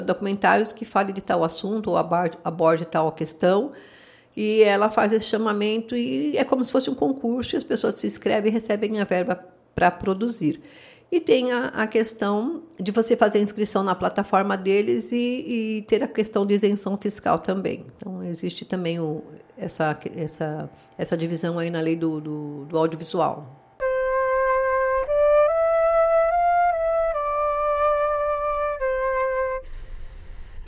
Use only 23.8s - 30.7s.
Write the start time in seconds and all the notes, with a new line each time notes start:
23.80 C5
25.07 D5
25.47 E5
26.31 F5
26.71 E5
27.13 D5
28.79 C5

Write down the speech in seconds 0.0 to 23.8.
documentários que fale de tal assunto ou aborde, aborde tal questão. E ela faz esse chamamento e é como se fosse um concurso e as pessoas se inscrevem e recebem a verba para produzir. E tem a, a, questão de você fazer a inscrição na plataforma deles e, e, ter a questão de isenção fiscal também. Então, existe também o, essa, essa, essa divisão aí na lei do, do, do audiovisual.